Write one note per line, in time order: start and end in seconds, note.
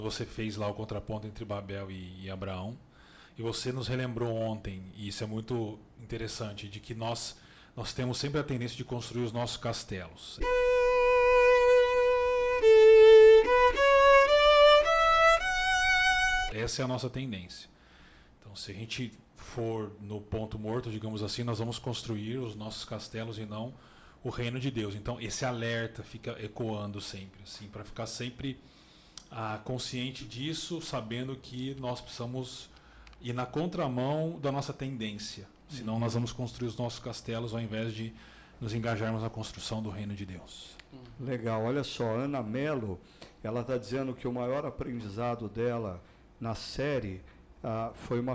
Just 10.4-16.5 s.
10.42 12.61 B4
12.61 13.44 A4
13.45 13.73 B4
13.75 14.27 C#5
14.27 14.83 D5
14.84 15.39 E5
15.39 16.51 F#5